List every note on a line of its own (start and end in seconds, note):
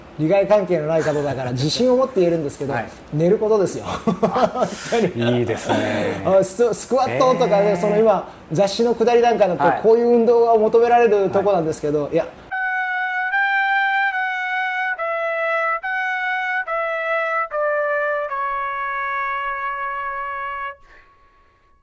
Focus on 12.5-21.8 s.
12.50 13.31 F#5
13.31 14.12 G5
14.12 14.95 F#5
14.97 15.81 E5
15.82 16.65 F#5
16.66 17.49 E5
17.51 18.29 D5
18.29 20.79 C#5